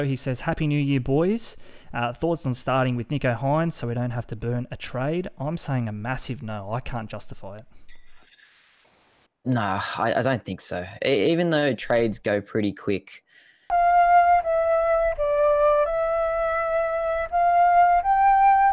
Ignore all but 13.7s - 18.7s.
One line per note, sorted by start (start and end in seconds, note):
13.70 14.41 F5
14.43 15.14 E5
15.17 15.85 D5
15.85 17.28 E5
17.30 18.02 F5
18.02 18.72 G5